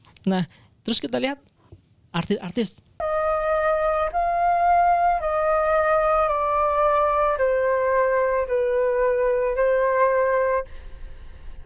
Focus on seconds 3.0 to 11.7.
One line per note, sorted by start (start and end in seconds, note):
3.00 4.09 D#5
4.12 5.20 F5
5.20 6.28 D#5
6.28 7.37 D5
7.37 8.46 C5
8.47 9.56 B4
9.56 10.65 C5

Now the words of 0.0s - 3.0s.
Nah, terus kita lihat artis-artis